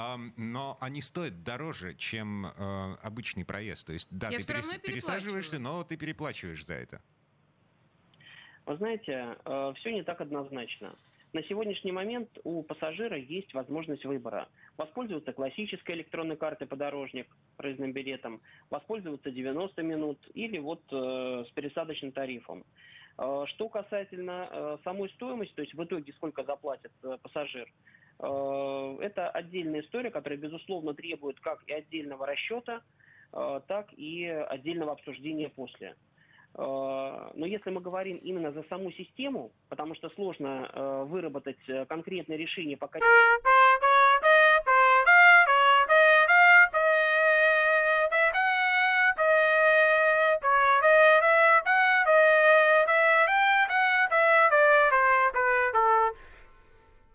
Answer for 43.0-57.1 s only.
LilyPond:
\new Staff \with { instrumentName = "trumpet" } { \time 4/4 \tempo 4 = 146 ais'4 c''4 cis''4 dis''4 | c''4 f''4 cis''4 dis''4 | f''4 dis''2.~ | dis''8 e''8 fis''2 dis''4~ |
dis''2 cis''4 dis''4 | e''4 fis''4 dis''2 | e''4 g''4 fis''4 e''4 | d''4 c''4 b'4 a'4 | }